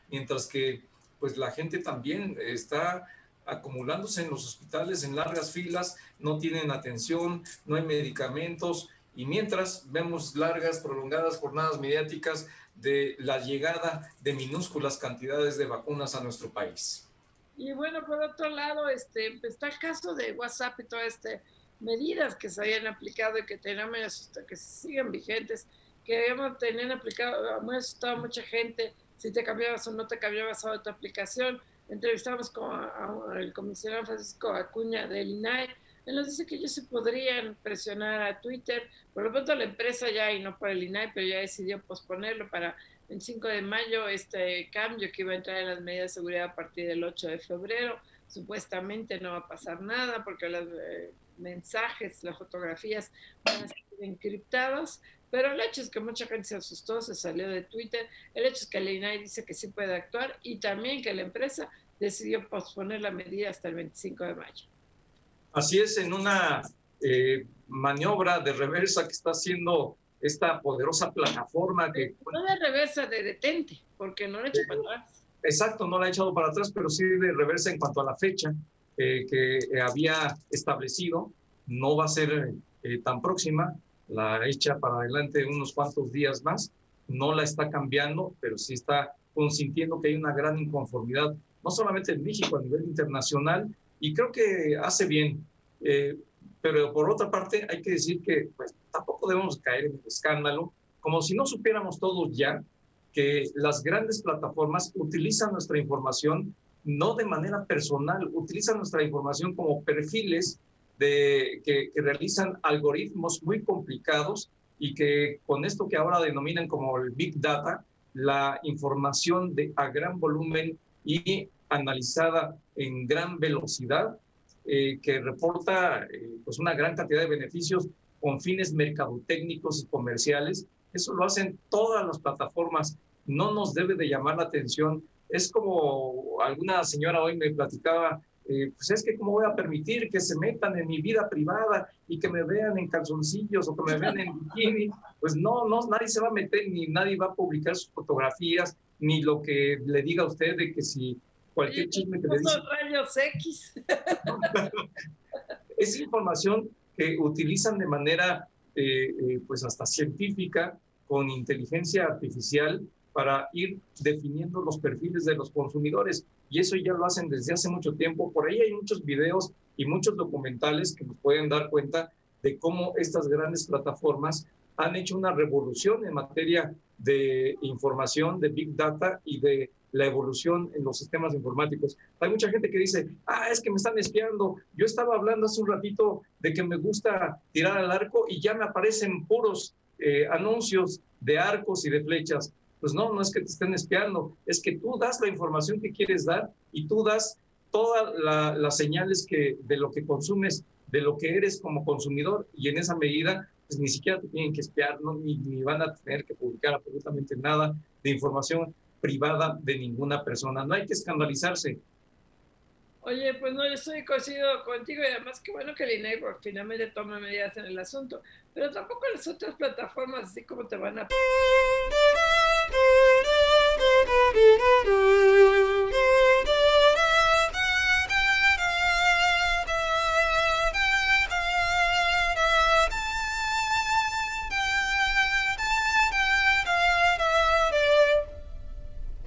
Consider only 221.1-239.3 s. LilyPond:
\new Staff \with { instrumentName = "violin" } { \time 4/4 \tempo 4 = 112 c''4. d''8 e''4 c''4 | d''4 c''8 b'8 a'8 b'8 g'4~ | g'4 c''4 d''4 e''4 | fis''4 g''4 f''2 |
e''2 g''4 f''4~ | f''4 e''4 a''2~ | a''4 g''2 a''4 | g''4 f''4 e''4 d''4 | }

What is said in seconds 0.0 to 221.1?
Mientras que pues la gente también está acumulándose en los hospitales en largas filas, no tienen atención, no hay medicamentos y mientras vemos largas, prolongadas jornadas mediáticas de la llegada de minúsculas cantidades de vacunas a nuestro país. Y bueno, por otro lado, este, está el caso de WhatsApp y todas estas medidas que se habían aplicado y que tenemos, que siguen vigentes, que habíamos tenían aplicado, hemos asustado a mucha gente si te cambiabas o no te cambiabas a otra aplicación. entrevistamos con el comisionado Francisco Acuña del INAE, él nos dice que ellos se podrían presionar a Twitter. Por lo pronto la empresa ya, y no por el INAI, pero ya decidió posponerlo para el 5 de mayo este cambio que iba a entrar en las medidas de seguridad a partir del 8 de febrero. Supuestamente no va a pasar nada porque los eh, mensajes, las fotografías van a ser encriptados, pero el hecho es que mucha gente se asustó, se salió de Twitter. El hecho es que el INAI dice que sí puede actuar y también que la empresa decidió posponer la medida hasta el 25 de mayo. Así es, en una eh, maniobra de reversa que está haciendo esta poderosa plataforma que... No de reversa, de detente, porque no la ha hecho para atrás. Exacto, no la ha echado para atrás, pero sí de reversa en cuanto a la fecha eh, que había establecido. No va a ser eh, tan próxima, la echa para adelante unos cuantos días más. No la está cambiando, pero sí está consintiendo que hay una gran inconformidad, no solamente en México, a nivel internacional, y creo que hace bien. Eh, pero por otra parte, hay que decir que pues, tampoco debemos caer en el escándalo, como si no supiéramos todos ya que las grandes plataformas utilizan nuestra información no de manera personal, utilizan nuestra información como perfiles de, que, que realizan algoritmos muy complicados y que con esto que ahora denominan como el Big Data, la información de a gran volumen y analizada en gran velocidad, eh, que reporta eh, pues una gran cantidad de beneficios con fines mercadotécnicos y comerciales. Eso lo hacen todas las plataformas. No nos debe de llamar la atención. Es como alguna señora hoy me platicaba, eh, pues es que cómo voy a permitir que se metan en mi vida privada y que me vean en calzoncillos o que me vean en bikini. Pues no, no, nadie se va a meter ni nadie va a publicar sus fotografías ni lo que le diga a usted de que si cualquier chisme que le dice. rayos X. es información que utilizan de manera, eh, eh, pues hasta científica, con inteligencia artificial, para ir definiendo los perfiles de los consumidores. Y eso ya lo hacen desde hace mucho tiempo. Por ahí hay muchos videos y muchos documentales que nos pueden dar cuenta de cómo estas grandes plataformas han hecho una revolución en materia de información, de big data y de la evolución en los sistemas informáticos. Hay mucha gente que dice, ah, es que me están espiando. Yo estaba hablando hace un ratito de que me gusta tirar al arco y ya me aparecen puros eh, anuncios de arcos y de flechas. Pues no, no es que te estén espiando, es que tú das la información que quieres dar y tú das todas las señales que, de lo que consumes, de lo que eres como consumidor y en esa medida pues ni siquiera te tienen que espiar, ni, ni van a tener que publicar absolutamente nada de información privada de ninguna persona. No hay que escandalizarse. Oye, pues no, yo estoy coincido contigo y además qué bueno que el INEI finalmente toma medidas en el asunto, pero tampoco las otras plataformas así como te van a